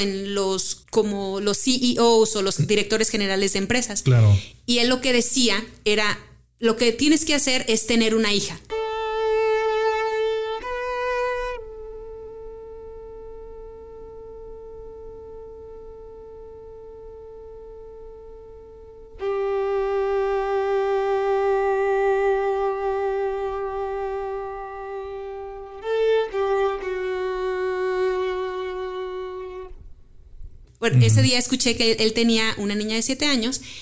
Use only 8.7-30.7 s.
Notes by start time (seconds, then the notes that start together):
8.70 A4
10.62 B4
11.56 A4
19.19 G4
25.81 A4
26.32 G4
26.82 F#4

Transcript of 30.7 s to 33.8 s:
Bueno, ese día escuché que él tenía una niña de siete años